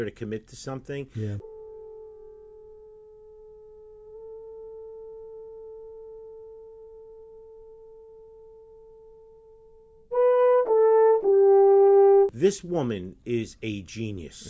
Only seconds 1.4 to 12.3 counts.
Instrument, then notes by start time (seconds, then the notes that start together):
horn
1.40 A4
10.11 B4
10.66 A4
11.23 G4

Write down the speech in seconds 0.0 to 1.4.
her to commit to something. Yeah.